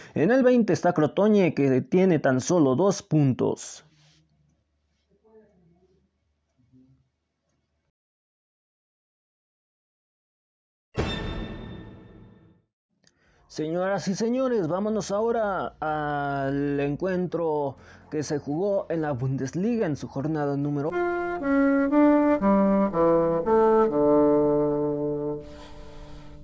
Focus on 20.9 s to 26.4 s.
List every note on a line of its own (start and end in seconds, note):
20.90 21.40 F4
21.40 21.90 C#4
21.90 22.40 D4
22.40 22.90 G3
22.91 23.41 E3
23.45 23.89 A3
23.89 25.39 D3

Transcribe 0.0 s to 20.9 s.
En el 20 está Crotone que tiene tan solo 2 puntos. Señoras y señores, vámonos ahora al encuentro que se jugó en la Bundesliga en su jornada número